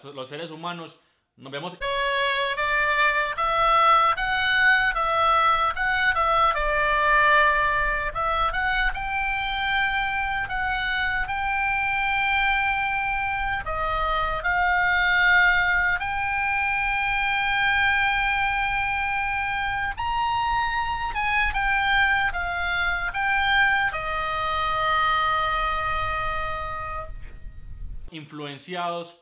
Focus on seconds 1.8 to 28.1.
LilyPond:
\new Staff \with { instrumentName = "oboe" } { \time 4/4 \tempo 4 = 76 cis''4 d''4 e''4 fis''4 | e''4 fis''8 e''8 d''2 | e''8 fis''8 g''2 fis''4 | g''2. dis''4 |
f''2 g''2~ | g''2. ais''4~ | ais''8 gis''8 g''4 f''4 g''4 | dis''1 | }